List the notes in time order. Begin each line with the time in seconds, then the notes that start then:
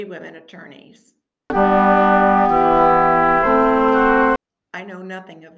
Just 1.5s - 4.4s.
1.50 G3 B3 D4 G4
2.48 E3 E4
3.42 A3 C4 C5
3.92 F#4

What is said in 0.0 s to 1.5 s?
women attorneys.